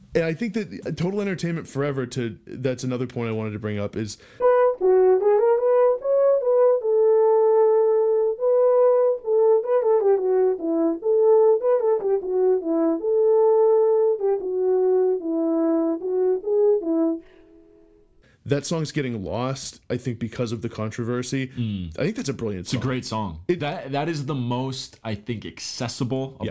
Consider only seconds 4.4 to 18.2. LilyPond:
\new Staff \with { instrumentName = "horn" } { \time 4/4 \tempo 4 = 150 b'4 fis'4 gis'8 ais'8 b'4 | cis''4 b'4 a'2~ | a'2 b'2 | a'4 b'8 a'8 g'8 fis'4 e'8~ |
e'8 a'4. b'8 a'8 g'8 fis'8~ | fis'8 e'4 a'2~ a'8~ | a'8 g'8 fis'2 e'4~ | e'4 fis'4 gis'4 e'4 | }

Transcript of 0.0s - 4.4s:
and I think that Total Entertainment Forever to that's another point I wanted to bring up is